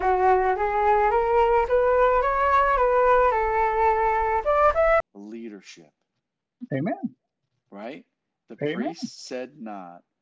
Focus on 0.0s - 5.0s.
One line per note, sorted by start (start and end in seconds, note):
0.00 0.55 F#4
0.56 1.11 G#4
1.11 1.66 A#4
1.68 2.21 B4
2.21 2.77 C#5
2.77 3.31 B4
3.31 4.42 A4
4.44 4.72 D5
4.74 5.00 E5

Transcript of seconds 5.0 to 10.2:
leadership, Amen. right? The Amen. priest said not,